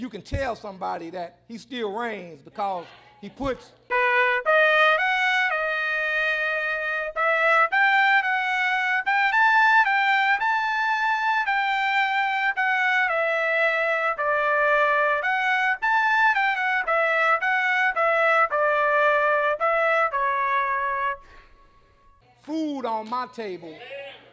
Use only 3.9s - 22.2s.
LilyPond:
\new Staff \with { instrumentName = "trumpet" } { \time 4/4 \tempo 4 = 111 b'4 dis''4 fis''4 dis''4~ | dis''2 e''4 g''4 | fis''4. g''8 a''4 g''4 | a''2 g''2 |
fis''4 e''2 d''4~ | d''4 fis''4 a''4 g''8 fis''8 | e''4 fis''4 e''4 d''4~ | d''4 e''4 cis''2 | }